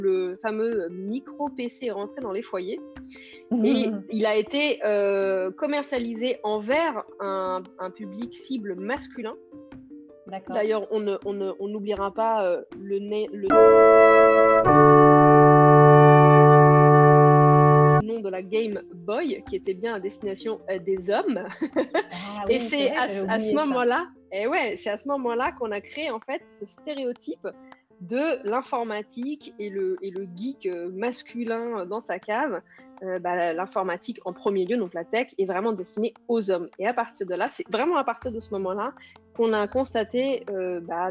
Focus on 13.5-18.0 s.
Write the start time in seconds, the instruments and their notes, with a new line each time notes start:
13.50 tuba A3, trombone E4, horn C#5, trumpet E5
14.64 tuba D3, trombone F#4, horn A4, trumpet D5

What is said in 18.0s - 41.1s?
nom de la Game Boy, qui était bien à destination euh, des hommes. Ah et c'est à, ce moment-là, et eh ouais, c'est à ce moment-là qu'on a créé en fait ce stéréotype de l'informatique et le, et le geek euh, masculin dans sa cave. Bah, l'informatique en premier lieu, donc la tech, est vraiment destinée aux hommes. Et à partir de là, c'est vraiment à partir de ce moment-là qu'on a constaté bah,